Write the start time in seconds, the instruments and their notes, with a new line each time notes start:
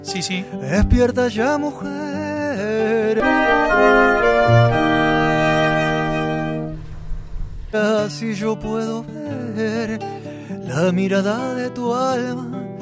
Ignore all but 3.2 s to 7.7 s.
3.20 tuba C4, saxophone D#4, oboe G4, violin D#5
3.44 tuba A#3, saxophone D4
3.68 tuba G#3, saxophone C4, oboe F4
4.19 tuba A#3, saxophone A#3, violin D5
4.46 tuba A#2
4.69 tuba D#3, oboe G4, violin D#5